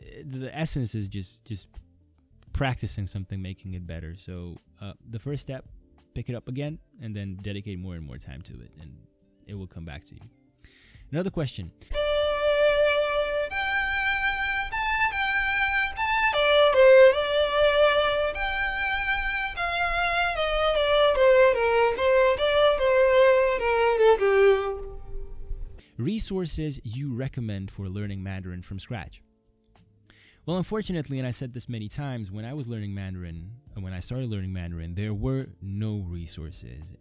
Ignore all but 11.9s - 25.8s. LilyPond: \new Staff \with { instrumentName = "violin" } { \time 4/4 \tempo 4 = 149 d''1 | g''2. a''4 | g''2 a''4 d''4 | c''4 d''2. |
g''2. f''4~ | f''4 dis''4 d''4 c''4 | ais'4 c''4 d''4 c''4~ | c''4 ais'4 a'8 g'4. | }